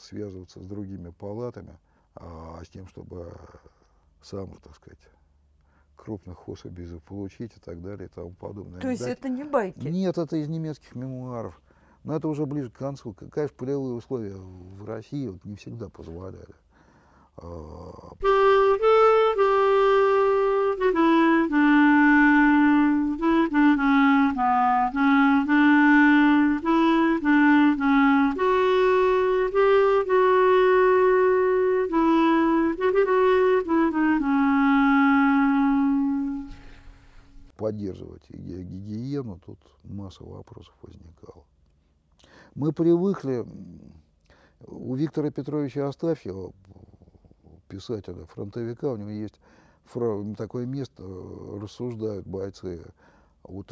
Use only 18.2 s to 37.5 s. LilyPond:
\new Staff \with { instrumentName = "clarinet" } { \time 4/4 \tempo 4 = 105 g'4 a'4 g'2~ | g'8 fis'16 e'4 d'2~ d'16~ | d'8. e'8 d'8 cis'4 b4 cis'16~ | cis'8. d'2 e'4 d'16~ |
d'8. cis'4 fis'2 g'16~ | g'8. fis'2.~ fis'16 | e'4. fis'16 g'16 fis'4 e'8 dis'8 | cis'1 | }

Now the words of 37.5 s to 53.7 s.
поддерживать ги- гигиену. Тут масса вопросов возникала. Мы привыкли, у Виктора Петровича Астафьева, писателя, фронтовика, у него есть такое место, э, рассуждают бойцы, вот